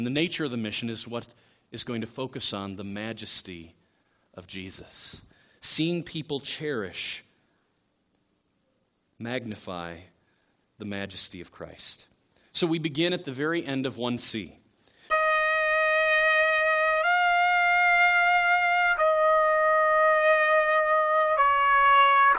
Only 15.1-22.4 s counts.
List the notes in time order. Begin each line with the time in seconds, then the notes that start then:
15.10 D#5
17.03 F5
18.97 D#5
21.37 C#5